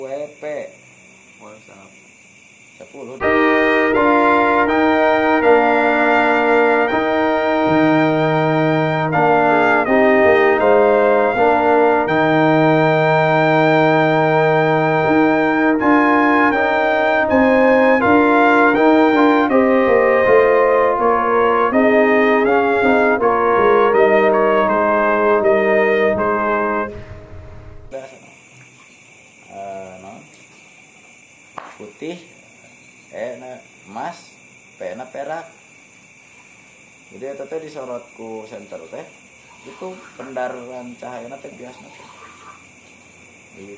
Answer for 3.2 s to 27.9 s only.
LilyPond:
<<
  \new Staff \with { instrumentName = "trumpet" } { \time 4/4 \tempo 4 = 81 dis''4 f''4 g''4 f''4~ | f''4 g''2. | f''4 dis''4 f''2 | g''1~ |
g''4 gis''4 g''4 gis''4 | f''4 g''4 dis''2 | cis''4 dis''4 f''4 cis''4 | dis''8 cis''8 c''4 dis''4 c''4 | }
  \new Staff \with { instrumentName = "horn" } { \time 4/4 ais'1~ | ais'1~ | ais'8 gis'8 g'4 c''4 ais'4~ | ais'1~ |
ais'2. c''4 | ais'2 c''2 | ais'4 gis'2 ais'4~ | ais'4 gis'4 ais'4 gis'4 | }
  \new Staff \with { instrumentName = "trombone" } { \time 4/4 g'4 f'4 dis'4 d'4~ | d'4 dis'2. | d'4 dis'2 d'4 | dis'1~ |
dis'4 f'4 dis'2 | f'4 dis'8 f'8 g'4 f'4~ | f'4 dis'4 cis'8 dis'8 f'4 | dis'1 | }
  \new Staff \with { instrumentName = "tuba" } { \time 4/4 dis'4 d'4 dis'4 ais4~ | ais4 dis'4 dis2 | ais4 c'8 ais8 gis4 ais4 | dis1 |
dis'4 d'4 cis'4 c'4 | d'4 dis'8 d'8 c'8 ais8 a4 | ais4 c'4 cis'8 c'8 ais8 gis8 | g4 gis4 g4 gis4 | }
>>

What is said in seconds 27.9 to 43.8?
dah. Sana Eh, non putih E na emas P na perak. Jadi itu teh disorot ku center teh. Itu pendaran cahaya teh biasa teh di